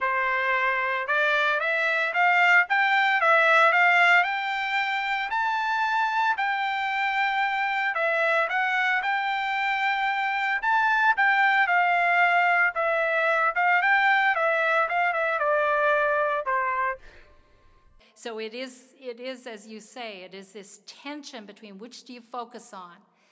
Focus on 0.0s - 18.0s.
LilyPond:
\new Staff \with { instrumentName = "trumpet" } { \time 4/4 \tempo 4 = 113 c''2 d''4 e''4 | f''4 g''4 e''4 f''4 | g''2 a''2 | g''2. e''4 |
fis''4 g''2. | a''4 g''4 f''2 | e''4. f''8 g''4 e''4 | f''8 e''8 d''2 c''4 | }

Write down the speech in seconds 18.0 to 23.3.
so it is, it is, as you say, it is this tension between which do you focus on,